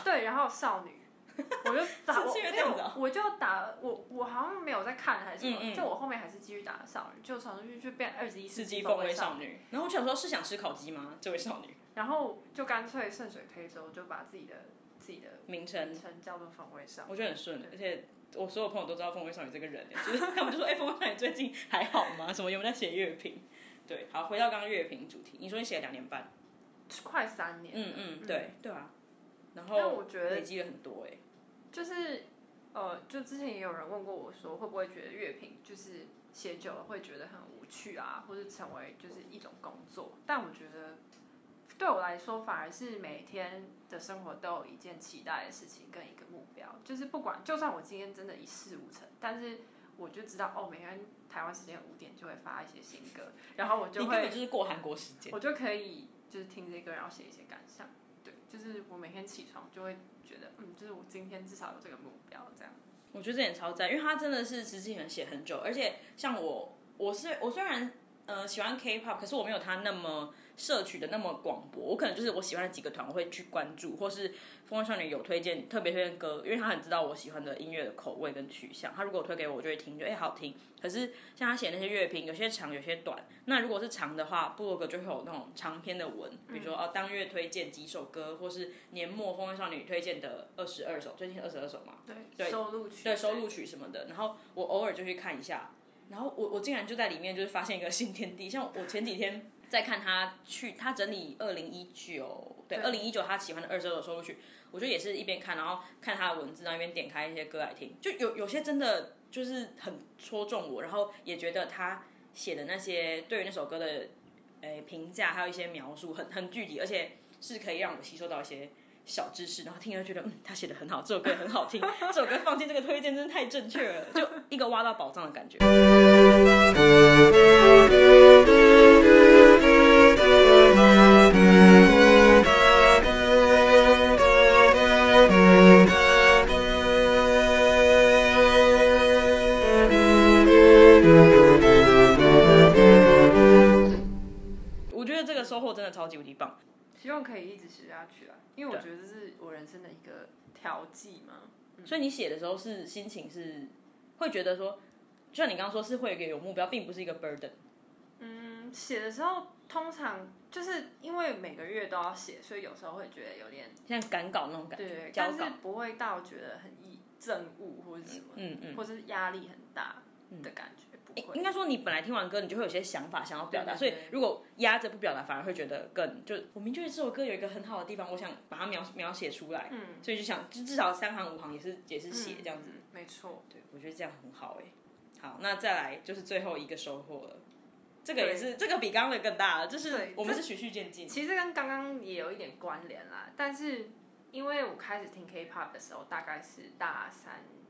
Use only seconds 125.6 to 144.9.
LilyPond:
<<
  \new Staff \with { instrumentName = "violin" } { \time 4/4 \tempo 4 = 105 d''4. e''8 fis''4 e''4 | d''4 cis''4 b'4 cis''4 | d''4 e''4 fis''2 | e''4 dis''2 cis''4 |
dis''4 cis''4 fis''4 dis''4~ | dis''1~ | dis''4 e''4 c''4 b'4 | e''4 d''4 c''4 b'4 | }
  \new Staff \with { instrumentName = "violin" } { \time 4/4 b'2 d''4 cis''4 | b'4 a'4 gis'4 ais'4 | b'2 ais'4 b'4 | cis''4 b'2 cis''4 |
b'4 ais'4 cis''4 b'4~ | b'1~ | b'2 a'4 gis'4 | a'8 g'8 fis'8 g'8 a'8 fis'8 g'4 | }
  \new Staff \with { instrumentName = "viola" } { \time 4/4 g'2 a'4. g'8 | fis'4 e'2. | fis'4 g'4 cis'2 | fis'1~ |
fis'1~ | fis'1~ | fis'4 e'2.~ | e'4 a4 d'2 | }
  \new Staff \with { instrumentName = "cello" } { \time 4/4 g2 d4 a4 | b4 cis'4 d'4 cis'4 | b8 a8 g4 fis4 gis4 | ais4 b2 ais4 |
b4 fis4 ais4 b4~ | b1~ | b8 a8 gis4 a4 e8 d8 | c4 d8 e8 fis8 d8 g4 | }
>>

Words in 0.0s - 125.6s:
对，然后少女，我就打，是因为这样子啊？我就打我我好像没有在看还是什么，嗯嗯就我后面还是继续打少女，就传出去就变二十一世纪风味少女。然后我想说，是想吃烤鸡吗？这位少女。然后就干脆顺水推舟，就把自己的自己的名称称叫做风味少女。我觉得很顺，而且。我所有朋友都知道风味少女这个人， 就是他们就说：“哎、欸，风味少女最近还好吗？什么有没有在写乐评？”对，好，回到刚刚乐评主题，你说你写了两年半，快三年。嗯嗯，对对啊。然后我觉得累积了很多哎，就是呃，就之前也有人问过我说，会不会觉得乐评就是写久了会觉得很无趣啊，或是成为就是一种工作？但我觉得。对我来说，反而是每天的生活都有一件期待的事情跟一个目标，就是不管就算我今天真的一事无成，但是我就知道哦，每天台湾时间五点就会发一些新歌，然后我就会，你根本就是过韩国时间，我就可以就是听这些歌，然后写一些感想。对，就是我每天起床就会觉得，嗯，就是我今天至少有这个目标，这样。我觉得这点超赞，因为他真的是实际很写很久，而且像我，我是我虽然。呃，喜欢 K-pop，可是我没有他那么摄取的那么广博。我可能就是我喜欢的几个团，我会去关注，或是风味少女有推荐特别推荐歌，因为他很知道我喜欢的音乐的口味跟取向。他如果推给我，我就会听，就哎、欸、好听。可是像他写那些乐评，有些长，有些短。那如果是长的话，部落格就会有那种长篇的文，比如说哦当月推荐几首歌，或是年末风味少女推荐的二十二首，最近二十二首嘛，对，对收录曲，对收录曲什么的。然后我偶尔就去看一下。然后我我竟然就在里面就是发现一个新天地，像我前几天在看他去他整理二零一九，对，二零一九他喜欢的二十二首收录曲，我就也是一边看，然后看他的文字，然后一边点开一些歌来听，就有有些真的就是很戳中我，然后也觉得他写的那些对于那首歌的诶评价，还有一些描述很很具体，而且是可以让我吸收到一些。小知识，然后听了觉得，嗯，他写的很好，这首歌也很好听，这首歌放进这个推荐真的太正确了，就一个挖到宝藏的感觉。